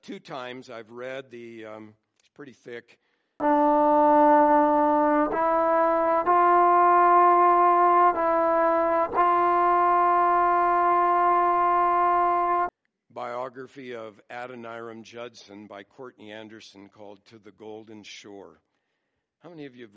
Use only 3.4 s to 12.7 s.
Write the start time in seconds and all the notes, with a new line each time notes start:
3.40 D4
5.32 E4
6.25 F4
8.14 E4
9.15 F4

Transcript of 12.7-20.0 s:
biography of Adoniram Judson by Courtney Anderson called To the Golden Shore. How many of you have